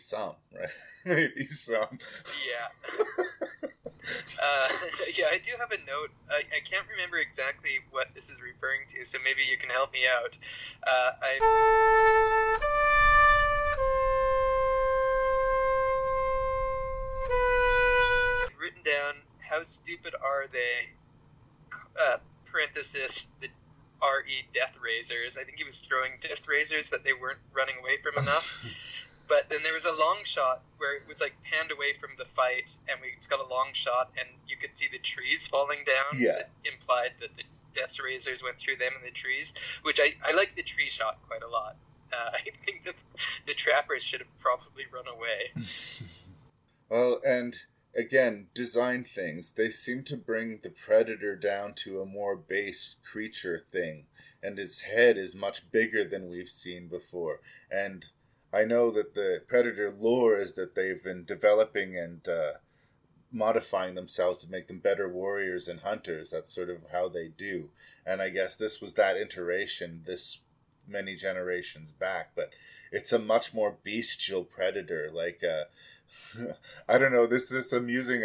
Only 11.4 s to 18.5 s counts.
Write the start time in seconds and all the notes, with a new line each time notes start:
11.40 A4
12.60 D5
13.76 C5
17.29 B4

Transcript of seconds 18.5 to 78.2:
had written down, how stupid are they? Uh, parenthesis, the RE Death Razors. I think he was throwing Death Razors, that they weren't running away from enough. But then there was a long shot where it was like panned away from the fight, and we just got a long shot, and you could see the trees falling down. Yeah. That implied that the Death Razors went through them in the trees, which I, I like the tree shot quite a lot. Uh, I think the, the trappers should have probably run away. Well, and again, design things. They seem to bring the predator down to a more base creature thing, and his head is much bigger than we've seen before. And I know that the predator lore is that they've been developing and uh, modifying themselves to make them better warriors and hunters. That's sort of how they do. And I guess this was that iteration this many generations back, but it's a much more bestial predator. Like, uh, I don't know. This this amusing